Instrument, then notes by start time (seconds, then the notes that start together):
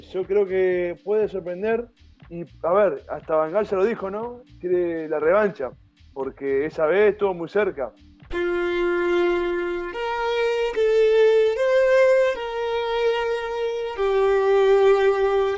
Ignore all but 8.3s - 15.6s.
violin
8.32 F4
9.92 A#4
10.75 A4
11.56 C5
12.35 A#4
13.96 G4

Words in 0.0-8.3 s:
yo creo que puede sorprender. Y a ver, hasta Bangal ya lo dijo, ¿no? Quiere la revancha, porque esa vez estuvo muy cerca.